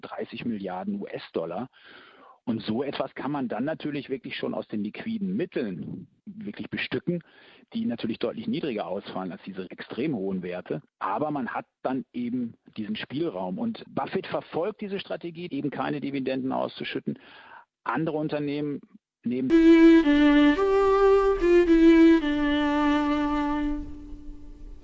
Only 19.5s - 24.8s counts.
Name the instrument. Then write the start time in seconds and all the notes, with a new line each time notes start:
viola
19.50 E4
20.03 D4
20.56 G4
21.40 F4
21.67 E4
22.21 D4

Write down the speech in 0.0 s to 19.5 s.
30 Milliarden US-Dollar. Und so etwas kann man dann natürlich wirklich schon aus den liquiden Mitteln wirklich bestücken, die natürlich deutlich niedriger ausfallen als diese extrem hohen Werte. Aber man hat dann eben diesen Spielraum. Und Buffett verfolgt diese Strategie, eben keine Dividenden auszuschütten, andere Unternehmen nehmen